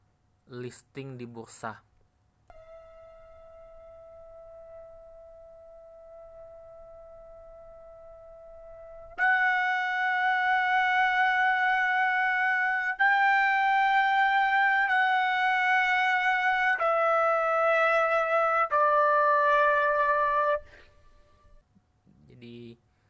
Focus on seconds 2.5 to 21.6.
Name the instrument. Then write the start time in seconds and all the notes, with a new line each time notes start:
trumpet
2.50 E5
9.18 F#5
12.98 G5
14.88 F#5
16.79 E5
18.70 D5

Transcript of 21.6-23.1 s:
Jadi